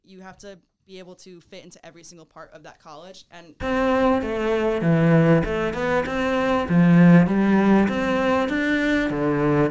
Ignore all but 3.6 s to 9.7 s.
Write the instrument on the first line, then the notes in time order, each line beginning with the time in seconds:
cello
3.61 C4
4.22 A3
4.81 E3
5.45 A3
5.73 B3
6.06 C4
6.68 F3
7.26 G3
7.88 C4
8.48 D4
9.10 D3